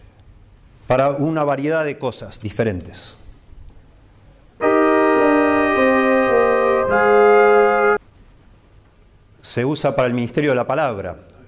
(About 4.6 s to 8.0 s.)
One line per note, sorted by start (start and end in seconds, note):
4.60 5.18 D#4
4.60 6.87 G4
4.60 5.72 A#4
4.60 6.87 D#5
5.18 5.75 D4
5.74 6.28 C4
5.74 7.97 C5
6.28 6.84 A#3
6.87 7.97 G#3
6.87 7.97 G#4
6.87 7.97 F5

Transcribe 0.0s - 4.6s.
para una variedad de cosas diferentes.